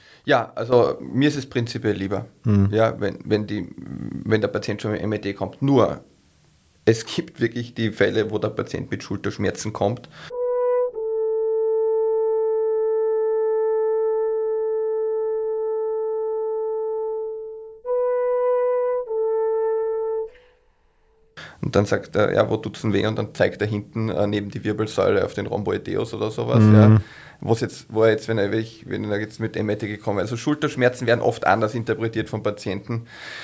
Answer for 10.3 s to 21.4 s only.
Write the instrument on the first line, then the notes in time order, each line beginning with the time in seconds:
horn
10.30 B4
10.93 A4
17.84 B4
19.07 A4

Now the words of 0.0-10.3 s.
Ja, also mir ist es prinzipiell lieber, Hm. ja, wenn, wenn, die, wenn der Patient schon mit MRT kommt. Nur, es gibt wirklich die Fälle, wo der Patient mit Schulterschmerzen kommt